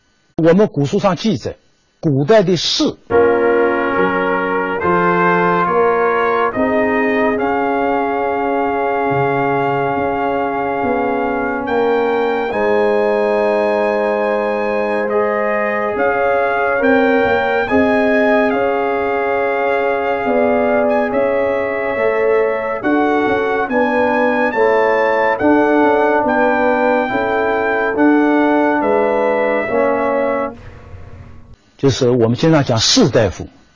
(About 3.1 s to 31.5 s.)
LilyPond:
<<
  \new Staff \with { instrumentName = "trumpet" } { \time 4/4 \tempo 4 = 70 ais'2 c''4 cis''4 | dis''4 f''2.~ | f''2 g''4 gis''4~ | gis''2 dis''4 f''4 |
g''4 gis''4 f''2~ | f''8. gis''16 e''2 fis''4 | gis''4 a''4 fis''4 g''4~ | g''4 fis''4 e''2 | }
  \new Staff \with { instrumentName = "horn" } { \time 4/4 f'4 ais'4 a'4 ais'4 | gis'1~ | gis'2 ais'4 c''4~ | c''2. cis''4~ |
cis''4 dis''4 cis''2 | d''4 cis''2 a'4 | b'4 cis''4 a'4 b'4 | a'2 b'4 cis''4 | }
  \new Staff \with { instrumentName = "trombone" } { \time 4/4 cis'2 f'2 | dis'4 cis'2.~ | cis'2. dis'4~ | dis'2 gis'2 |
ais'4 gis'2.~ | gis'2 a'4 fis'4 | d'4 e'4 d'2 | e'4 d'2 cis'4 | }
  \new Staff \with { instrumentName = "tuba" } { \time 4/4 ais4 fis4 f4 ais4 | c'4 cis'2 cis4 | cis'4 b4 ais4 gis4~ | gis2. cis'4 |
c'8 ais8 c'4 cis'2 | b4 cis'4 a4 d'8 cis'8 | b4 a4 d'8 cis'8 b4 | cis'4 d'4 gis4 ais4 | }
>>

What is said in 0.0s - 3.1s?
我们古书上记载，古代的士